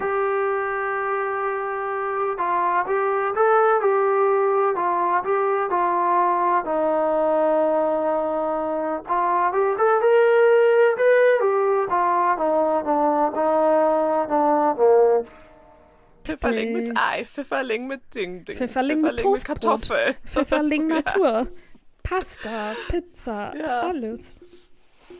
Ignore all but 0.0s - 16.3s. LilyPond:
\new Staff \with { instrumentName = "trombone" } { \time 4/4 \tempo 4 = 126 g'1~ | g'4 f'4 g'4 a'4 | g'2 f'4 g'4 | f'2 dis'2~ |
dis'2. f'4 | g'8 a'8 ais'2 b'4 | g'4 f'4 dis'4 d'4 | dis'2 d'4 ais4 | }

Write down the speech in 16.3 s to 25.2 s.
Pfifferling mit Ei, Pfifferling mit Ding, Ding, Pfifferling mit Toastbrot. Kartoffel. Pfifferling. Natur. Pasta, Pizza, Ja. alles.